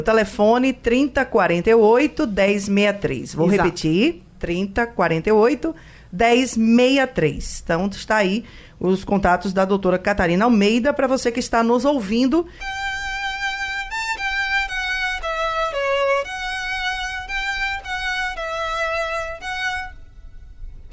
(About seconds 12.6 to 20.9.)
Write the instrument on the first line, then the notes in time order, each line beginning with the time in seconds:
violin
12.60 G5
13.90 A5
14.17 G5
14.68 F#5
15.22 E5
15.73 C#5
16.24 F#5
17.27 G5
17.84 F#5
18.36 E5
19.40 F#5